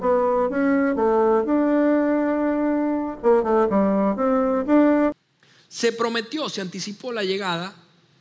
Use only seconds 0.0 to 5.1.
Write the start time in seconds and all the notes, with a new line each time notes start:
0.00 B3
0.49 C#4
0.95 A3
1.45 D4
3.23 A#3
3.43 A3
3.69 G3
4.16 C4
4.66 D4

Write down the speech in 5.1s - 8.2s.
se prometió, se anticipó la llegada